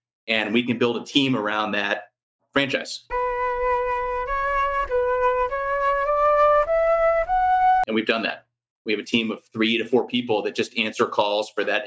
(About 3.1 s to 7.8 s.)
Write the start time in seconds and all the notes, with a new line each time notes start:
3.10 B4
4.26 C#5
4.89 B4
5.49 C#5
6.05 D5
6.66 E5
7.26 F#5